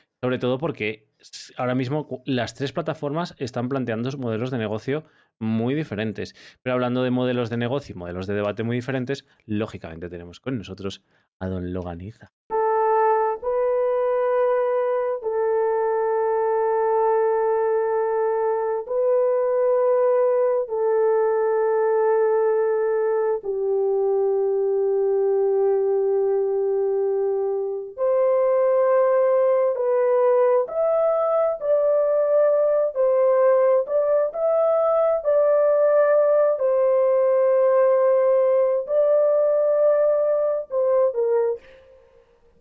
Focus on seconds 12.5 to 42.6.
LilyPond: \new Staff \with { instrumentName = "horn" } { \time 4/4 \tempo 4 = 66 a'4 b'2 a'4~ | a'2. b'4~ | b'4 a'2. | g'1~ |
g'4 c''2 b'4 | e''4 d''4. c''4 d''8 | e''4 d''4. c''4.~ | c''4 d''2 c''8 ais'8 | }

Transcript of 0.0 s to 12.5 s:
Sobre todo porque ahora mismo las tres plataformas están planteando modelos de negocio muy diferentes. Pero hablando de modelos de negocio y modelos de debate muy diferentes, lógicamente tenemos con nosotros a don Logan Iza.